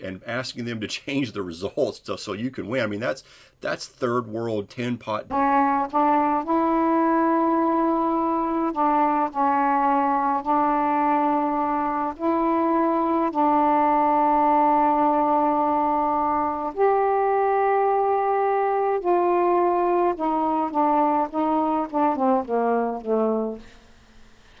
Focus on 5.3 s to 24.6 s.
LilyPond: \new Staff \with { instrumentName = "saxophone" } { \time 4/4 \tempo 4 = 105 cis'4 d'4 e'2~ | e'2 d'4 cis'4~ | cis'4 d'2. | e'2 d'2~ |
d'1 | g'1 | f'2 dis'4 d'4 | dis'4 d'8 c'8 ais4 a4 | }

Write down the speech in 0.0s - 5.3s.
and asking them to change the results so, so you can win. I mean, that's that's third world tin pot